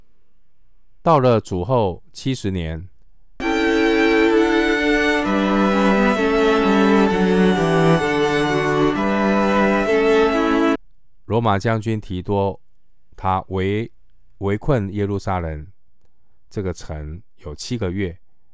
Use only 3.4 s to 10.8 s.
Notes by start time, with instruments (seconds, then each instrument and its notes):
3.40 cello C#4, viola E4, violin A4 G5
4.30 cello D4
4.36 violin F#5
4.78 viola D4
5.24 cello G3, violin B4 E5
5.71 viola C#4
5.95 viola B3
6.15 cello A3, viola C#4, violin A4
6.64 cello G3
7.09 cello F#3, viola D4, violin F#5
7.55 cello E3, violin G4
7.99 cello D3, violin A4
8.49 violin F#4
8.94 cello G3, violin B4 E5
9.86 cello A3, viola C#4, violin A4
10.32 violin E4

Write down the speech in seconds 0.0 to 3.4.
到了主后七十年，